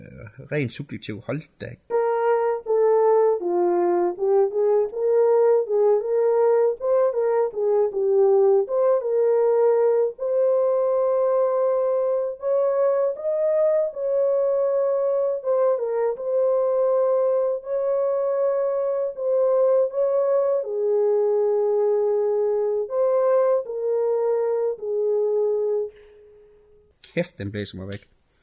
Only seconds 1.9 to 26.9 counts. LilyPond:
\new Staff \with { instrumentName = "horn" } { \time 4/4 \tempo 4 = 80 ais'4 a'4 f'4 g'8 gis'8 | ais'4 gis'8 ais'4 c''8 ais'8 gis'8 | g'4 c''8 ais'4. c''4~ | c''2 cis''4 dis''4 |
cis''2 c''8 ais'8 c''4~ | c''4 cis''2 c''4 | cis''4 gis'2. | c''4 ais'4. gis'4. | }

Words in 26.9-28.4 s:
kæft, den blæser mig væk.